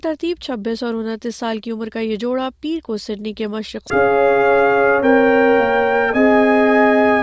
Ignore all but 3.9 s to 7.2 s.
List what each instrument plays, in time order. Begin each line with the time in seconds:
3.90 tuba C#4, trombone G#4, horn C#5, trumpet F5
5.01 tuba C4, trombone A#4, trumpet G5
5.57 tuba A#3
6.12 tuba C4, trombone G#4, horn D#5, trumpet G#5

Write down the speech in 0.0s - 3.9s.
ترتیب چھبیس اور انتیس سال کی عمر کا یہ جوڑا پیر کو سڈنی کے مشرق